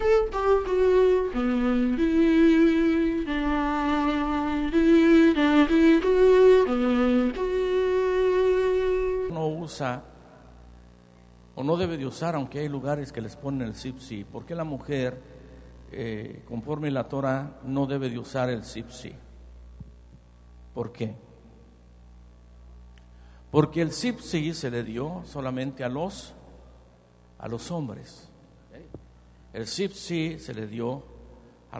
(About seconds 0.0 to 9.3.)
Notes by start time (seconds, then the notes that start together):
0.00 A4
0.32 G4
0.66 F#4
1.33 B3
1.97 E4
3.25 D4
4.72 E4
5.35 D4
5.68 E4
6.02 F#4
6.66 B3
7.35 F#4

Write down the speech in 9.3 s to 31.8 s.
no usa o no debe de usar, aunque hay lugares que les ponen el sipsi? ¿Por qué la mujer eh, conforme la Torah, no debe de usar el sipsi. ¿Por qué? Porque el sipsi se le dio solamente a los, a los hombres. El sipsi se le dio a